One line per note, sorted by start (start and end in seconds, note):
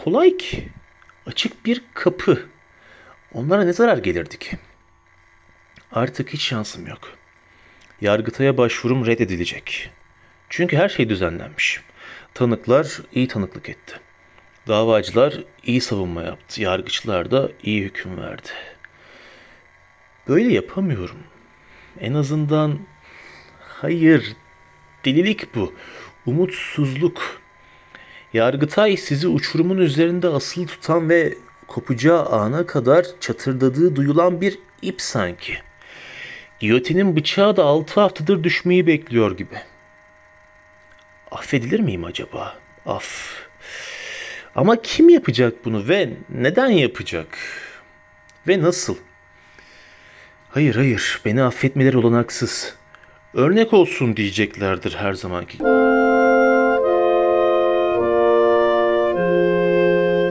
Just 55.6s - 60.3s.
55.60 57.97 A3
55.60 56.78 C4
55.60 57.93 C5
55.60 56.80 F5
56.80 60.31 F4
56.80 57.99 D#5
57.93 59.15 A#3
57.93 59.10 A#4
57.99 59.13 D5
59.13 60.31 F3
59.13 60.31 G#4
59.13 60.31 C5